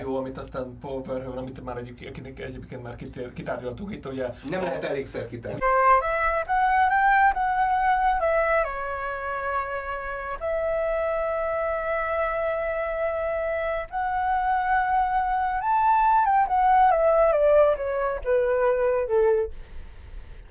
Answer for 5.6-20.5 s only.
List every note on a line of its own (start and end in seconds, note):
5.60 6.01 C5
6.01 6.44 E5
6.47 6.89 F#5
6.89 7.33 G5
7.33 8.20 F#5
8.20 8.64 E5
8.64 10.37 C#5
10.39 13.87 E5
13.90 15.60 F#5
15.60 16.25 A5
16.25 16.46 G5
16.47 16.91 F#5
16.91 17.32 E5
17.32 17.75 D5
17.76 18.20 C#5
18.24 19.07 B4
19.07 19.50 A4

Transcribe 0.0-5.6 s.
jó, amit aztán Paul Verhoeven, amit már egyébként, már kitárgyaltuk itt, ugye Nem a- lehet elégszer kitárni.